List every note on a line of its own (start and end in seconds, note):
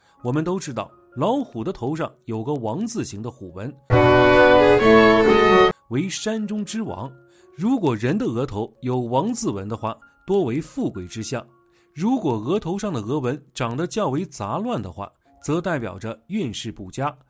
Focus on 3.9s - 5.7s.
3.90 4.33 B2
3.90 4.81 D4
3.90 4.58 F#4
3.90 4.78 B4
4.33 4.79 B3
4.58 4.80 G#4
4.78 5.25 A3
4.78 5.25 E4
4.78 5.71 A4
4.78 5.23 C#5
5.25 5.49 G#3
5.25 5.70 F#4
5.25 5.71 D#5
5.49 5.71 F#3